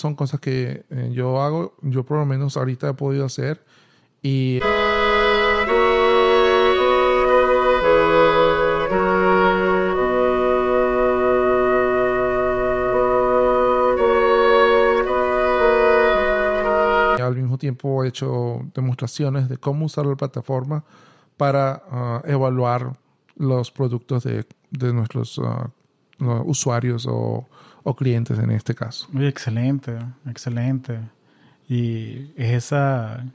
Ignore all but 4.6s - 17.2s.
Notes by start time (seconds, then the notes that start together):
4.60 G#3 G#4 B4 E5
5.66 A#3 F#4 C#5
6.74 B3 D#5
7.28 B4
7.81 E3 G#4 C#5
8.89 F#3 F#4 A#4
9.93 B2 B4 D#5
12.91 B3
13.96 A#3 C#5
15.05 B3 B4 D#5
15.58 A#3
16.14 G#3
16.64 A#4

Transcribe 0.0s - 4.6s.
son cosas que eh, yo hago, yo por lo menos ahorita he podido hacer y